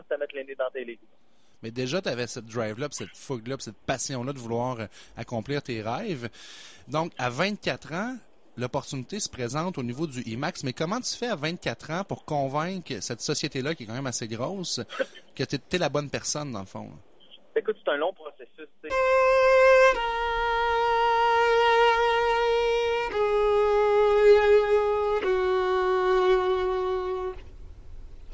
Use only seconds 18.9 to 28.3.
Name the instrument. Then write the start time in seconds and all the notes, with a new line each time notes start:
violin
18.90 C5
19.94 A#4
23.12 G#4
25.23 F#4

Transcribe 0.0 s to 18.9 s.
de te mettre les nez dans tes légumes. Mais déjà, tu avais cette drive-là, cette fougue-là, cette passion-là de vouloir euh, accomplir tes rêves. Donc, à 24 ans, l'opportunité se présente au niveau du IMAX. Mais comment tu fais à 24 ans pour convaincre cette société-là, qui est quand même assez grosse, que tu es, la bonne personne, dans le fond? Écoute, c'est un long processus.